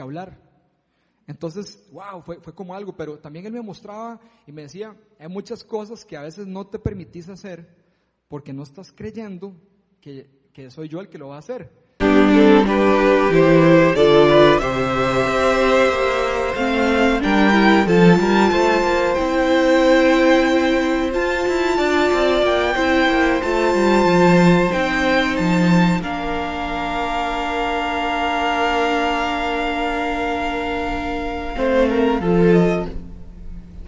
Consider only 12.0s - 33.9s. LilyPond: <<
  \new Staff \with { instrumentName = "violin" } { \time 4/4 \tempo 4 = 92 g'8 a'8 b'4 c''4 d''4 | e''2. f''4 | g''4 a''2 g''4~ | g''2 a''2 |
g''4. a''2 g''8~ | g''8 a''4 f''2~ f''8~ | f''1~ | f''2.~ f''8 dis''8 | }
  \new Staff \with { instrumentName = "violin" } { \time 4/4 d'4 g'2 a'8 b'8 | c''1 | ais'4 a'8 ais'8 c''2~ | c''2. d''4~ |
d''8 c''2.~ c''8~ | c''4. ais'2~ ais'8~ | ais'1~ | ais'2 c''8 ais'8 a'4 | }
  \new Staff \with { instrumentName = "viola" } { \time 4/4 b8 c'8 d'4 e'4 f'4 | g'2. c'4 | d'8 e'8 f'2 e'4~ | e'2 f'2~ |
f'8 e'4 f'2 dis'8~ | dis'4. d'2~ d'8~ | d'1~ | d'2 c'4 f'4 | }
  \new Staff \with { instrumentName = "cello" } { \time 4/4 g2 e4 d4 | c4 c'4 ais4 a4 | g4 f8 g8 a8 ais8 c'4~ | c'2 f'8 e'8 d'8 c'8 |
ais8 c'8 ais8 a8 g8 f4 c'8~ | c'8 f4 ais2~ ais8~ | ais1~ | ais2 a4 f4 | }
>>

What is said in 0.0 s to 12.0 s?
hablar. Entonces, wow, fue, fue como algo, pero también Él me mostraba y me decía, hay muchas cosas que a veces no te permitís hacer porque no estás creyendo que, que soy yo el que lo va a hacer.